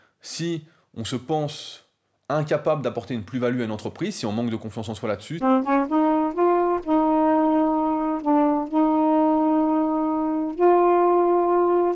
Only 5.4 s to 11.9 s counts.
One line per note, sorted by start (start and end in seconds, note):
5.40 5.63 C4
5.63 5.86 C#4
5.88 6.33 D#4
6.33 6.80 F4
6.83 8.21 D#4
8.21 8.68 D4
8.68 10.55 D#4
10.55 11.95 F4